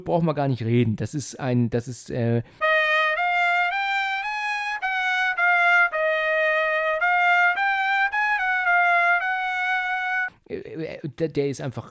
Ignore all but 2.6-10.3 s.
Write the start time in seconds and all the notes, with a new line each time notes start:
2.61 D#5
3.16 F5
3.71 G5
4.23 G#5
4.81 F#5
5.36 F5
5.92 D#5
7.00 F5
7.55 G5
8.11 G#5
8.38 F#5
8.65 F5
9.20 F#5